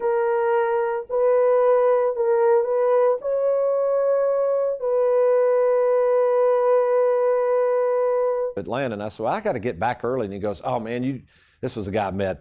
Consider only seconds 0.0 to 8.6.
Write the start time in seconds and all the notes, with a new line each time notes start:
0.00 A#4
1.10 B4
2.16 A#4
2.63 B4
3.21 C#5
4.80 B4